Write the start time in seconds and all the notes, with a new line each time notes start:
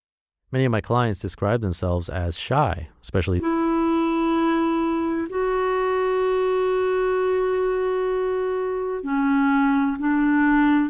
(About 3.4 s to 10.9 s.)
3.40 E4
5.29 F#4
9.02 C#4
9.98 D4